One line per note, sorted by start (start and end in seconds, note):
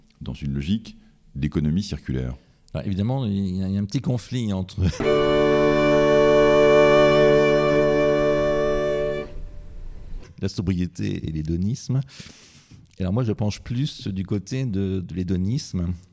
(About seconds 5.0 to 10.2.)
5.00 9.20 D3
5.00 9.22 A3
5.00 9.23 F#4
5.00 9.24 D5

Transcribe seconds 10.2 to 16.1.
la sobriété et l'hédonisme. Alors moi, je penche plus du côté de l'hédonisme